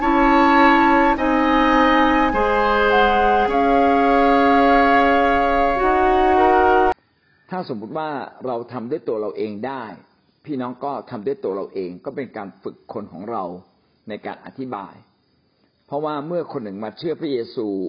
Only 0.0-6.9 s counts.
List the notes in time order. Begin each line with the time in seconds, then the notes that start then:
0.00 C#4 E4 C#5 A5
1.16 C4 D#4 D#5 G#5
2.32 G#3 G#4 C5
2.90 F#5
3.46 C#4 C#5 F5
5.75 F#4 F#5
5.82 D#4
6.37 A#4